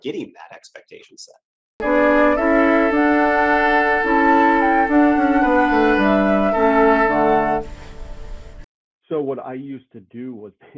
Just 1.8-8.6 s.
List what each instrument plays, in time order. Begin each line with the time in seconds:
1.80 bassoon B3, clarinet D4, oboe G#4, flute D5
2.35 bassoon C#4, clarinet E4, oboe A4, flute E5
2.90 clarinet D4, bassoon D4, flute F#5
4.03 bassoon C#4, clarinet E4, flute A5
4.61 flute G5
4.87 bassoon D4, clarinet D4, flute F#5
5.16 bassoon C#4
5.41 bassoon B3, oboe B4
5.70 bassoon A3
5.97 bassoon G3, flute E5
6.52 bassoon A3, clarinet C#4, oboe A4
7.06 bassoon D3, clarinet A3, flute F#5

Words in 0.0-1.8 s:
getting that expectation set